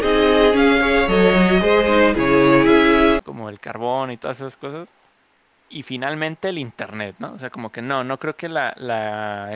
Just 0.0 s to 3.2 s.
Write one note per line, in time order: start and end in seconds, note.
0.00 0.54 C4
0.00 0.52 D#4
0.00 0.79 G#4
0.00 0.55 D#5
0.52 0.79 C#4
0.52 1.07 C#4
0.52 1.08 F5
0.79 1.07 G#4
0.79 1.60 C#5
1.07 1.61 F#3
1.07 1.35 A4
1.07 2.15 D#5
1.37 1.60 F#4
1.60 2.15 G#3
1.60 1.86 G#4
1.60 2.13 C5
1.87 2.14 D#4
2.13 2.66 C#3
2.13 3.19 E4
2.13 3.19 G#4
2.13 2.65 C#5
2.65 3.19 C#4
2.65 3.18 E5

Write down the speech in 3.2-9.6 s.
como el carbón y todas esas cosas, y finalmente el internet, ¿no? O sea, como que no, no creo que la, la